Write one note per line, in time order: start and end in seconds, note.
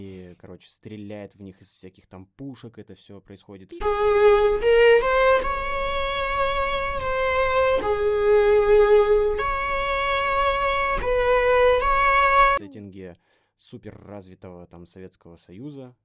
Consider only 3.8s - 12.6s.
3.81 4.61 G#4
4.61 5.01 A#4
5.01 5.41 C5
5.43 7.00 C#5
7.00 7.80 C5
7.82 9.38 G#4
9.38 10.98 C#5
11.01 11.81 B4
11.81 12.57 C#5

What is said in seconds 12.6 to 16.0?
сеттинге супер развитого там Советского Союза.